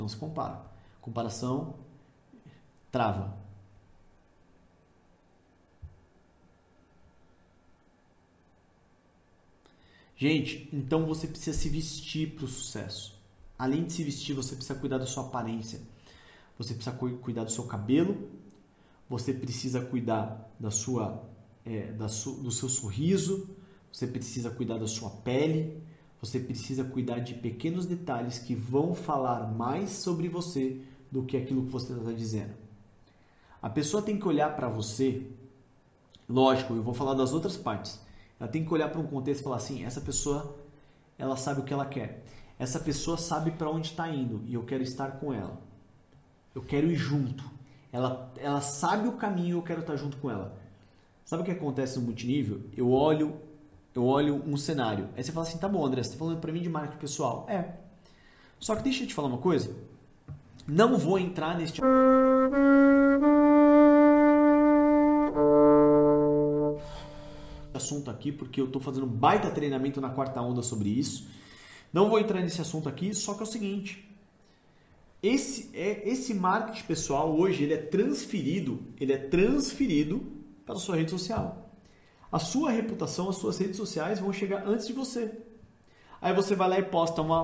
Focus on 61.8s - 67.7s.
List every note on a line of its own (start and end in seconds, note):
61.80 62.50 C4
62.50 63.19 C#4
63.19 65.31 D4
65.33 66.74 D3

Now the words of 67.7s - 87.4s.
assunto aqui porque eu estou fazendo baita treinamento na quarta onda sobre isso. Não vou entrar nesse assunto aqui, só que é o seguinte: esse, é, esse marketing pessoal hoje ele é transferido, ele é transferido para a sua rede social. A sua reputação, as suas redes sociais vão chegar antes de você. Aí você vai lá e posta uma